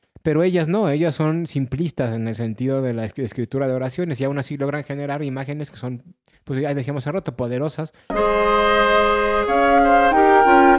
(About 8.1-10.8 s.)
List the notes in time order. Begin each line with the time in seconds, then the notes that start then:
8.10 G#3 G#4 C5 D#5
9.46 C#4 C#5 F5
9.84 C5
10.11 D#4 G4 A#4 G5
10.44 C#4 F4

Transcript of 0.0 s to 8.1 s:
Pero ellas no, ellas son simplistas en el sentido de la es- escritura de oraciones y aún así logran generar imágenes que son, pues ya decíamos hace rato, poderosas,